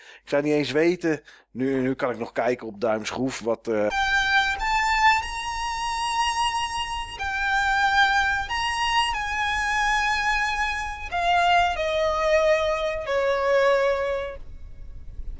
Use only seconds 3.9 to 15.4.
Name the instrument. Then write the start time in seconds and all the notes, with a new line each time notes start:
violin
3.90 G5
4.59 A5
5.22 A#5
7.18 G5
8.49 A#5
9.13 G#5
11.11 F5
11.76 D#5
13.05 C#5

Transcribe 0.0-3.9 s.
Ik zou niet eens weten, nu, nu kan ik nog kijken op duimschroef, wat,